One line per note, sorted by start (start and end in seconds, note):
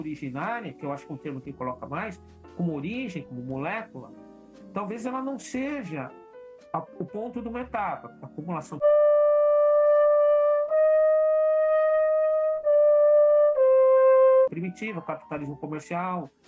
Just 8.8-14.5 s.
8.80 10.69 D5
10.69 12.59 D#5
12.63 13.55 D5
13.55 14.48 C5